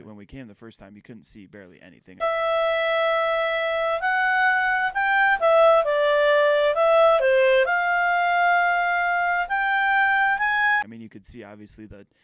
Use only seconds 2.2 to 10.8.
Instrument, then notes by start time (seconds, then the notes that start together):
clarinet
2.20 E5
4.00 F#5
4.94 G5
5.39 E5
5.84 D5
6.74 E5
7.19 C5
7.65 F5
9.48 G5
10.38 G#5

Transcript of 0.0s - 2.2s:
we when we came the first time, you couldn't see barely anything.